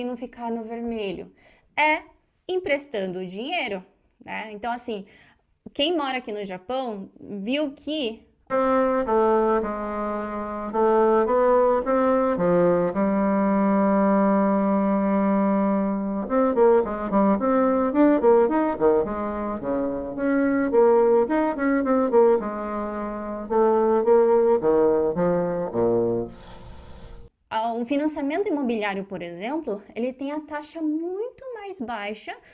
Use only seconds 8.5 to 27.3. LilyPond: \new Staff \with { instrumentName = "bassoon" } { \time 4/4 \tempo 4 = 108 c'4 a4 gis2 | a4 b4 c'4 f4 | g1~ | g2 c'8 ais8 gis8 g8 |
c'4 d'8 ais8 dis'8 dis8 gis4 | cis4 cis'4 ais4 dis'8 cis'8 | c'8 ais8 gis2 a4 | ais4 dis4 f4 ais,4 | }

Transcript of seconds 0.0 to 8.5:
não ficar no vermelho? É emprestando dinheiro, né? Então, assim, quem mora aqui no Japão viu que